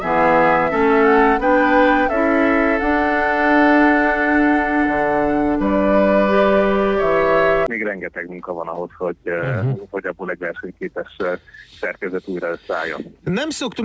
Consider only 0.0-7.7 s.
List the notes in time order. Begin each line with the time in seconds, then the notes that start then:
0.00 E3 B3 G#4 E5
0.69 A3 C#4 A4
1.03 F#5
1.38 B3 D4 B4 G5
2.08 C#4 E4 A4 E5
2.79 D4 F#5
4.87 D3
5.59 G3 B4 D5
6.28 G4
6.97 E3 C#5 E5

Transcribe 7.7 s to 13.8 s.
még rengeteg munka van ahhoz, hogy, uh-huh. hogy abból egy versenyképes eh, szerkezet újra összeálljon. Nem szoktuk,